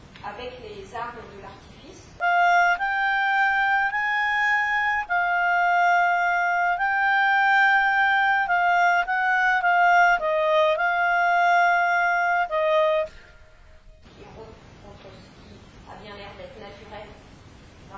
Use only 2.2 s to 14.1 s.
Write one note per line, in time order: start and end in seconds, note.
2.20 2.77 F5
2.78 3.90 G5
3.90 5.05 G#5
5.08 6.77 F5
6.77 8.47 G5
8.47 9.04 F5
9.06 9.61 F#5
9.61 10.18 F5
10.19 10.76 D#5
10.76 12.48 F5
12.49 13.06 D#5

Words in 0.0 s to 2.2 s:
avec les armes de l'artifice,